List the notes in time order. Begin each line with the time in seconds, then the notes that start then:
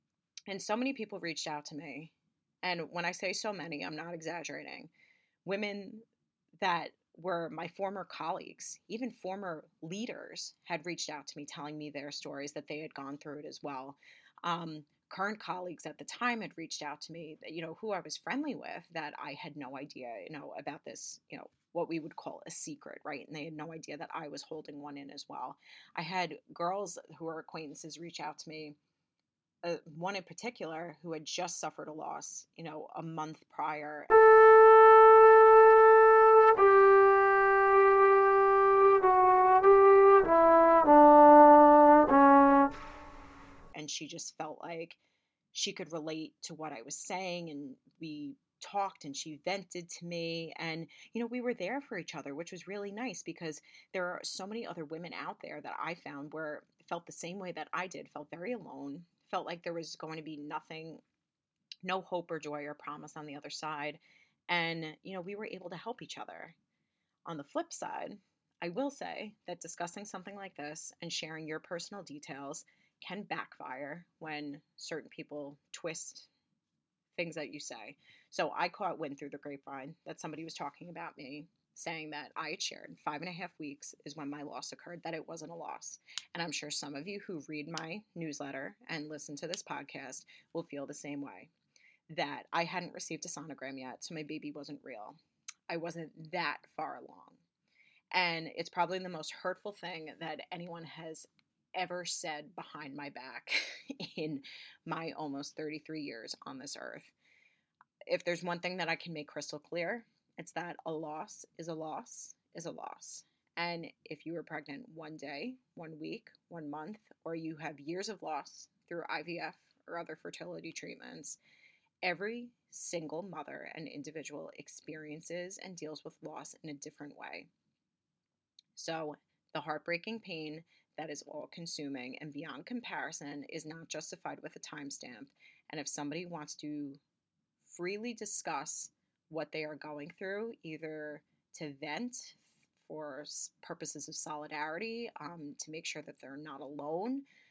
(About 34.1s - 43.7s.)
34.10 A4
36.57 G4
39.02 F#4
39.62 G4
40.24 E4
40.85 D4
42.09 C#4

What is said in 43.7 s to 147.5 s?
and she just felt like she could relate to what I was saying, and we talked and she vented to me and you know we were there for each other which was really nice because there are so many other women out there that i found were felt the same way that i did felt very alone felt like there was going to be nothing no hope or joy or promise on the other side and you know we were able to help each other. On the flip side i will say that discussing something like this and sharing your personal details can backfire when certain people twist things that you say. So I caught wind through the grapevine that somebody was talking about me, saying that I had shared five and a half weeks is when my loss occurred, that it wasn't a loss. And I'm sure some of you who read my newsletter and listen to this podcast will feel the same way that I hadn't received a sonogram yet, so my baby wasn't real. I wasn't that far along. And it's probably the most hurtful thing that anyone has ever said behind my back in my almost 33 years on this earth. If there's one thing that I can make crystal clear, it's that a loss is a loss is a loss. And if you were pregnant one day, one week, one month, or you have years of loss through IVF or other fertility treatments, every single mother and individual experiences and deals with loss in a different way. So, the heartbreaking pain that is all consuming and beyond comparison is not justified with a timestamp. And if somebody wants to freely discuss what they are going through, either to vent for purposes of solidarity, um, to make sure that they're not alone,